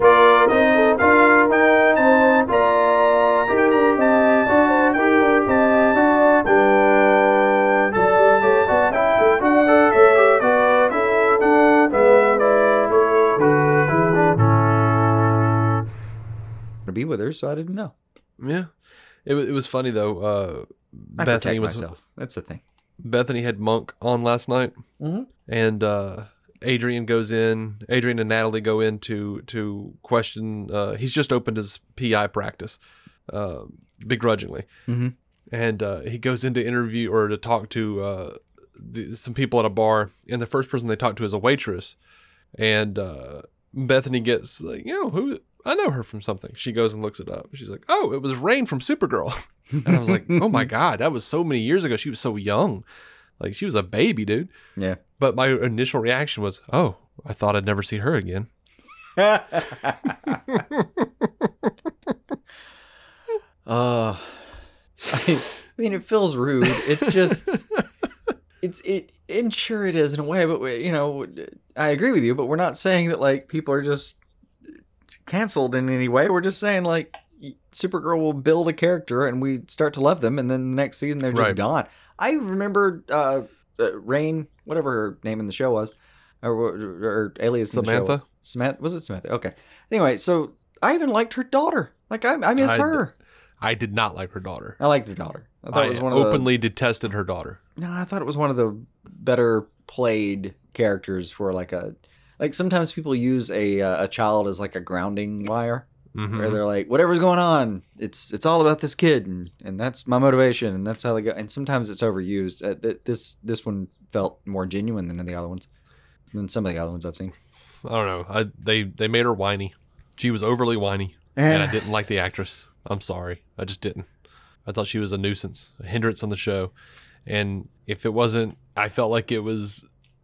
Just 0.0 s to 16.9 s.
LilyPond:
<<
  \new Staff \with { instrumentName = "trumpet" } { \time 4/4 \tempo 4 = 121 d''4 dis''4 f''4 g''4 | a''4 ais''2~ ais''16 g''16 ais''8 | a''2 g''4 a''4~ | a''4 g''2. |
a''2 g''4 fis''4 | e''4 d''4 e''4 fis''4 | e''4 d''4 cis''4 b'4~ | b'4 a'2. | }
  \new Staff \with { instrumentName = "horn" } { \time 4/4 ais'4. a'8 ais'2 | c''4 d''2 ais'4 | dis''4 d''8 c''8 ais'4 dis''4 | d''4 b'2. |
d''4 cis''8 d''8 e''4 d''4 | cis''4 b'4 a'2 | b'2 a'2 | gis'4 e'2. | }
  \new Staff \with { instrumentName = "trombone" } { \time 4/4 f'4 dis'4 f'4 dis'4~ | dis'4 f'2 g'4~ | g'4 fis'4 g'2 | fis'4 d'2. |
a'4 g'8 fis'8 e'4 fis'8 a'8~ | a'8 g'8 fis'4 e'4 d'4 | b4 e'2 fis'4 | e'8 d'8 cis'2. | }
  \new Staff \with { instrumentName = "tuba" } { \time 4/4 ais4 c'4 d'4 dis'4 | c'4 ais2 dis'8 d'8 | c'4 d'4 dis'8 d'8 c'4 | d'4 g2. |
fis8 g8 a8 b8 cis'8 a8 d'4 | a4 b4 cis'4 d'4 | gis2 a4 d4 | e4 a,2. | }
>>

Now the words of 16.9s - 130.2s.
to be with her, so I didn't know. Yeah. It was it was funny though. Uh, I Bethany was myself. That's the thing. Bethany had Monk on last night, and uh, Adrian goes in. Adrian and Natalie go in to to question. Uh, he's just opened his PI practice, uh, begrudgingly, and uh, he goes in to interview or to talk to uh, the, some people at a bar. And the first person they talk to is a waitress, and uh, Bethany gets like, you know, who I know her from something. She goes and looks it up. She's like, oh, it was Reign from Supergirl. and I was like, oh my god, that was so many years ago. She was so young, like she was a baby, dude. Yeah. But my initial reaction was, oh, I thought I'd never see her again. Uh, I mean, it feels rude. It's just, it's it. And sure, it is in a way, but we, you know, I agree with you. But we're not saying that like people are just canceled in any way. We're just saying like Supergirl will build a character and we start to love them, and then the next season they're just Right. gone. I remember uh, uh, Reign, whatever her name in the show was, or, or alias the Samantha? was. Samantha was it Samantha? Okay. Anyway, so I even liked her daughter. Like I, I miss I- her. I did not like her daughter. I liked her daughter. I thought I it was one of openly detested her daughter. No, I thought it was one of the better played characters for like a. Like sometimes people use a uh, a child as like a grounding wire, Mhm. where they're like, whatever's going on, it's it's all about this kid, and, and that's my motivation, and that's how they go. And sometimes it's overused. Uh, th- this this one felt more genuine than the other ones, than some of the other ones I've seen. I don't know. I, they they made her whiny. She was overly whiny, and I didn't like the actress. I'm sorry, I just didn't. I thought she was a nuisance, a hindrance on the show, and if it wasn't, I felt like it was